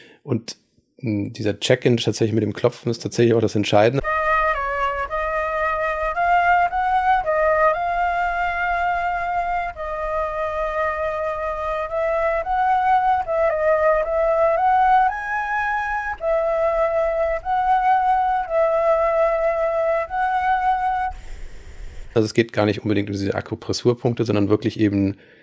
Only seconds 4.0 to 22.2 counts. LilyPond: \new Staff \with { instrumentName = "flute" } { \time 4/4 \tempo 4 = 112 dis''4 cis''4 dis''2 | f''4 fis''4 dis''4 f''4~ | f''2~ f''8. dis''4~ dis''16~ | dis''2~ dis''8. e''4 fis''16~ |
fis''4~ fis''16 e''8 dis''4 e''4 fis''16~ | fis''8. gis''2 e''4~ e''16~ | e''4 fis''2 e''4~ | e''2 fis''2 | }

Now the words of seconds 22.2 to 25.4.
Also es geht gar nicht unbedingt um diese Akupressurpunkte, sondern wirklich eben